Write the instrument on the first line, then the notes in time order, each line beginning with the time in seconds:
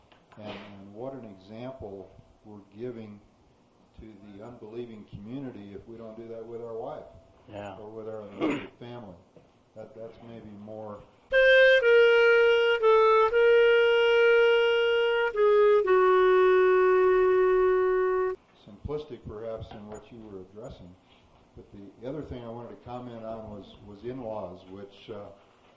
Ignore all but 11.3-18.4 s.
clarinet
11.32 C5
11.81 A#4
12.80 A4
13.31 A#4
15.33 G#4
15.84 F#4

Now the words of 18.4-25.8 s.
simplistic, perhaps, than what you were addressing. But the, the other thing I wanted to comment on was, was in-laws, which uh,